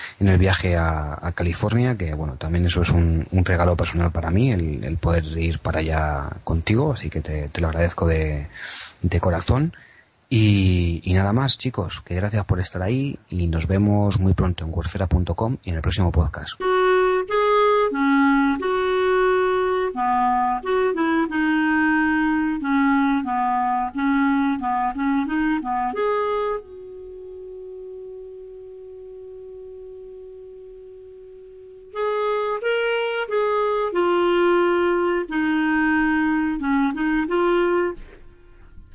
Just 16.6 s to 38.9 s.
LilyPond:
\new Staff \with { instrumentName = "clarinet" } { \time 4/4 \tempo 4 = 90 fis'4 gis'4 cis'4 fis'4~ | fis'4 b4 fis'8 e'8 dis'4~ | dis'4 cis'4 b4 cis'4 | b8 cis'8 dis'8 b8 gis'4 fis'4~ |
fis'1~ | fis'2. gis'4 | ais'4 gis'4 f'2 | dis'2 cis'8 dis'8 f'4 | }